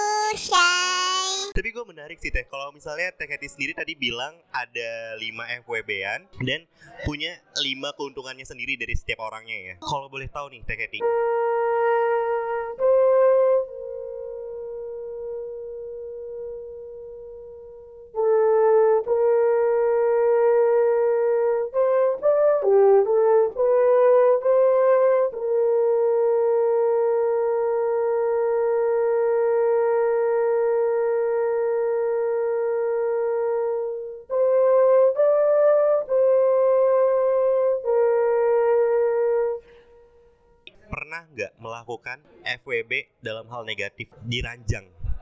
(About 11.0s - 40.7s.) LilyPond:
\new Staff \with { instrumentName = "horn" } { \time 4/4 \tempo 4 = 67 ais'2 c''4 ais'4~ | ais'1 | a'4 ais'2. | c''8 d''8 g'8 a'8 b'4 c''4 |
ais'1~ | ais'1~ | ais'2 c''4 d''4 | c''2 ais'2 | }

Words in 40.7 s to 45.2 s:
pernah nggak melakukan FWB dalam hal negatif diranjang?